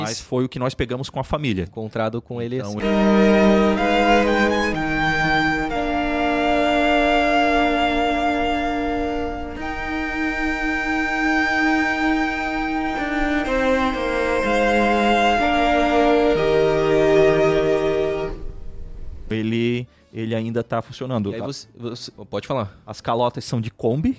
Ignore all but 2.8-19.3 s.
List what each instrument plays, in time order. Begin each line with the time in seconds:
2.80 cello G3, viola D#4, violin A#4 D#5
3.76 cello G#3, violin B4 F5
4.26 violin G5
4.49 violin G#5
4.73 cello D#3, violin A#4 G5
5.69 cello A#3, viola D4, violin F5
9.55 cello D#4, viola D#4, violin G5
12.98 cello D4
13.44 cello C4, violin C5
13.94 cello A#3
14.43 cello G#3, violin F5
15.39 cello A#3, viola D4, violin A#4
16.34 cello D#3, viola G4, violin D#5